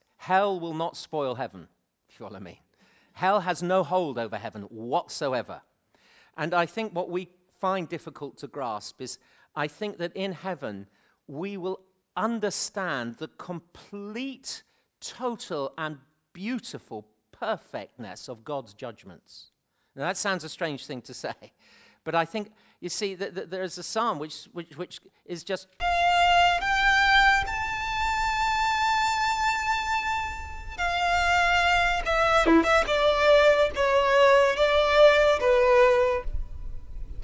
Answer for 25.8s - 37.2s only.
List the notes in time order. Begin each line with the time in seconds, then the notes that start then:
25.80 F5
26.60 G5
27.46 A5
30.77 F5
32.05 E5
32.46 E4
32.63 E5
32.86 D5
33.75 C#5
34.56 D5
35.40 B4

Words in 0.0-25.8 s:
Hell will not spoil heaven, if you follow me. Hell has no hold over heaven whatsoever. And I think what we find difficult to grasp is I think that in heaven we will understand the complete, total, and beautiful perfectness of God's judgments. Now, that sounds a strange thing to say, but I think, you see, that, there is a psalm which, which, which is just